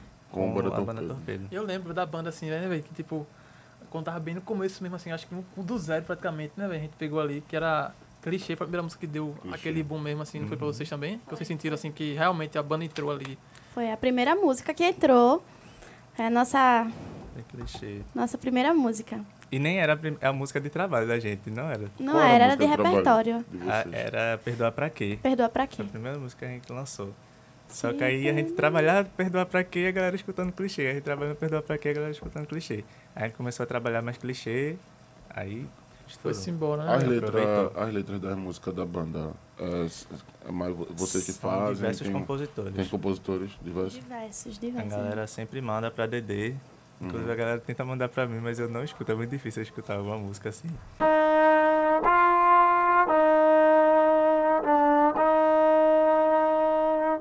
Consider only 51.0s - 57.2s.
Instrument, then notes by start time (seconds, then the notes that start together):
trombone
51.00 D#4
52.04 F4
53.07 D#4
54.63 D4
55.17 D#4